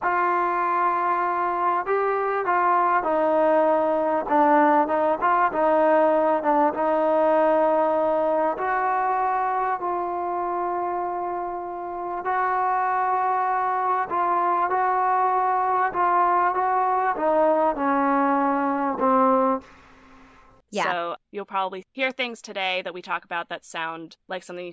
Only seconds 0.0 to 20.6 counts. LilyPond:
\new Staff \with { instrumentName = "trombone" } { \time 4/4 \tempo 4 = 98 f'2. g'4 | f'4 dis'2 d'4 | dis'8 f'8 dis'4. d'8 dis'4~ | dis'2 fis'2 |
f'1 | fis'2. f'4 | fis'2 f'4 fis'4 | dis'4 cis'2 c'4 | }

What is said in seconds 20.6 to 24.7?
Yeah. So you'll probably hear things today that we talk about that sound like something you